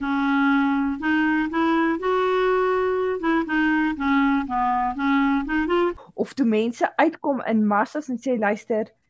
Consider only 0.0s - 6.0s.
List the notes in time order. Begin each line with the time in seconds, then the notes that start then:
0.00 C#4
0.99 D#4
1.50 E4
1.99 F#4
3.20 E4
3.45 D#4
3.96 C#4
4.46 B3
4.95 C#4
5.45 D#4
5.66 F4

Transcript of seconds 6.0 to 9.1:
of toe mense uitkom in massas en sê luister,